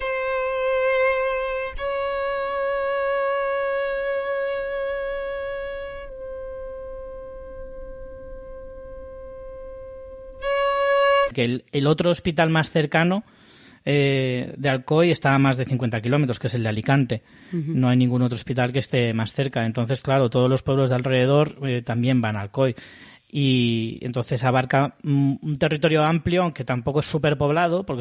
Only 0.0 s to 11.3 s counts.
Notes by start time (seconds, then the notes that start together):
0.00 C5
1.77 C#5
6.09 C5
10.42 C#5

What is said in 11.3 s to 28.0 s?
que el, otro hospital más cercano eh, de Alcoy está a más de 50 kilómetros, que es el de Alicante. No hay ningún otro hospital que esté más cerca. Entonces, claro, todos los pueblos de alrededor eh, también van a Alcoy y entonces abarca un territorio amplio, aunque tampoco es súper poblado, porque